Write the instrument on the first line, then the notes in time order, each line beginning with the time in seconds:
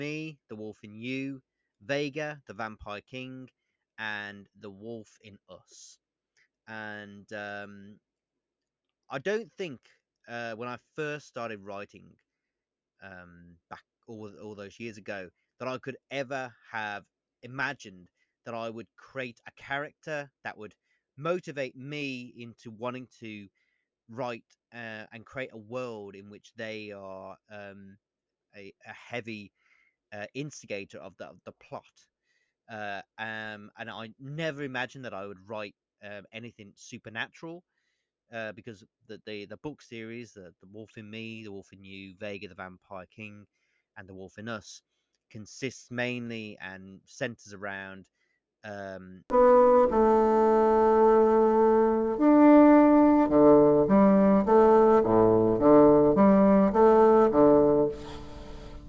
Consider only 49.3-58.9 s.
bassoon
49.30 B3
49.90 A3
52.17 D4
53.29 D3
53.88 G3
54.45 A3
55.03 A2
55.59 D3
56.15 G3
56.72 A3
57.31 D3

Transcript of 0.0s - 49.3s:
Me, the Wolf in You, Vega, the Vampire King, and the Wolf in Us. And um, I don't think uh, when I first started writing um, back all, all those years ago that I could ever have imagined that I would create a character that would motivate me into wanting to write uh, and create a world in which they are um, a, a, heavy uh, instigator of the, of the plot. Uh, um, and I never imagined that I would write um, anything supernatural uh, because the, the the book series, the, the Wolf in Me, the Wolf in You, Vega the Vampire King, and the Wolf in Us, consists mainly and centers around um,